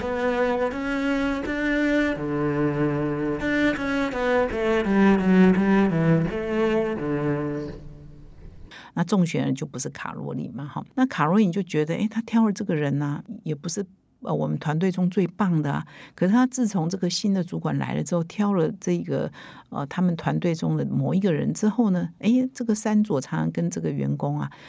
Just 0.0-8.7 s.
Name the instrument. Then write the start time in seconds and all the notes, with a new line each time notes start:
cello
0.00 B3
0.71 C#4
1.45 D4
2.16 D3
3.40 D4
3.76 C#4
4.12 B3
4.51 A3
4.84 G3
5.19 F#3
5.56 G3
5.90 E3
6.30 A3
6.96 D3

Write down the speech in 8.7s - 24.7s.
那中选人就不是卡罗琳嘛哈，那卡罗琳就觉得哎，他挑了这个人呢也不是。呃我们团队中最棒的啊。可是他自从这个新的主管来了之后，挑了这个呃他们团队中的某一个人之后呢，哎，这个山佐常常跟这个员工啊，